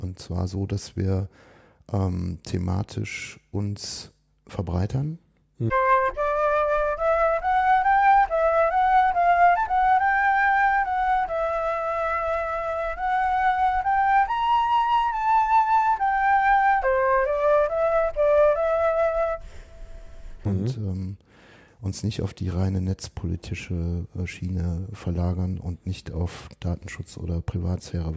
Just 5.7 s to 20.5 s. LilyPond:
\new Staff \with { instrumentName = "flute" } { \time 4/4 \tempo 4 = 140 c''4 d''2 e''4 | fis''4 g''4 e''4 fis''4 | f''4 a''16 fis''8. g''2 | fis''4 e''2.~ |
e''4 fis''2 g''4 | ais''2 a''2 | g''2 c''4 d''4 | e''4 d''4 e''2 | }